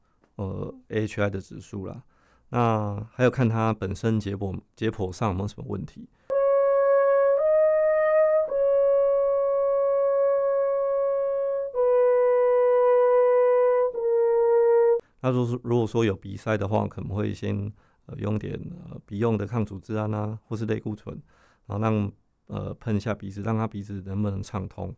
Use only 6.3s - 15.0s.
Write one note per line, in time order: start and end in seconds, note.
6.30 7.38 C#5
7.38 8.47 D#5
8.48 11.73 C#5
11.73 13.92 B4
13.94 15.00 A#4